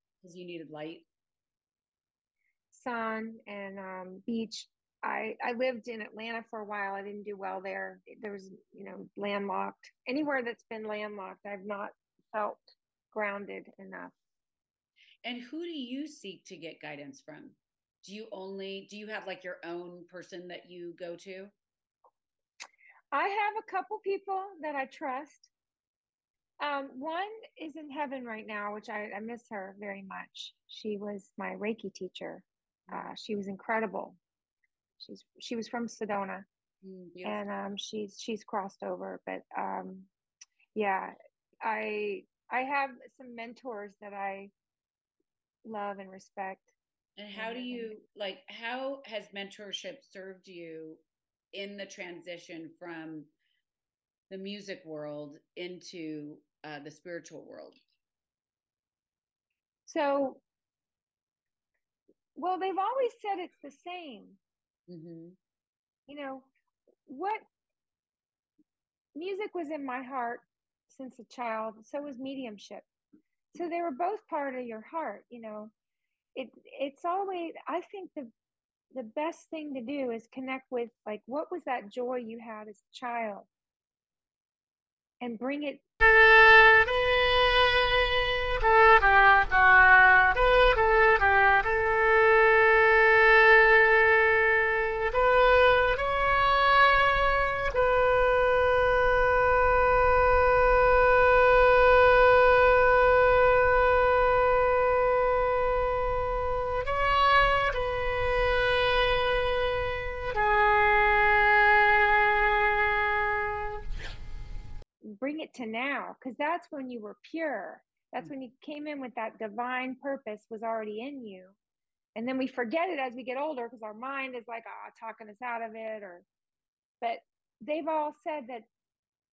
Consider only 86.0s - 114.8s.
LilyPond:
\new Staff \with { instrumentName = "oboe" } { \time 4/4 \tempo 4 = 69 a'4 b'2 a'8 g'8 | fis'4 b'8 a'8 g'8 a'4.~ | a'2~ a'8 b'4 cis''8~ | cis''4. b'2~ b'8~ |
b'1~ | b'1 | cis''4 b'2. | gis'1 | }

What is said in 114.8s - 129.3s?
bring it to now because that's when you were pure that's when you came in with that divine purpose was already in you and then we forget it as we get older because our mind is like ah oh, talking us out of it or but they've all said that